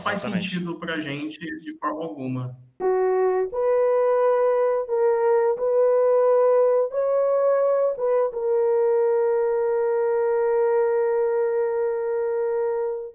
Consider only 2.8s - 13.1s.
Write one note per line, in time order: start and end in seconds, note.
2.80 3.49 F#4
3.52 4.88 B4
4.88 5.57 A#4
5.57 6.91 B4
6.91 7.94 C#5
7.97 8.32 B4
8.33 13.15 A#4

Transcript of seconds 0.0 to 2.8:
faz sentido para a gente de forma alguma,